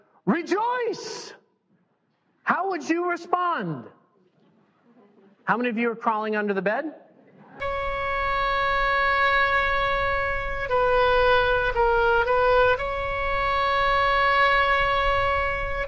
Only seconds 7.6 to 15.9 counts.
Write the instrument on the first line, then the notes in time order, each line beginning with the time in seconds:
oboe
7.60 C#5
10.69 B4
11.74 A#4
12.25 B4
12.78 C#5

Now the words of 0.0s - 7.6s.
Rejoice! How would you respond? How many of you are crawling under the bed?